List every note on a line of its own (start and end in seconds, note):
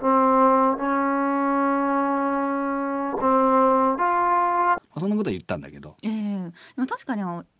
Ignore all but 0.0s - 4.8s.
0.00 0.77 C4
0.77 3.17 C#4
3.20 3.98 C4
3.98 4.78 F4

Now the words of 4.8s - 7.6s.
そんなこと言ったんだけど、えー、でも確かにあ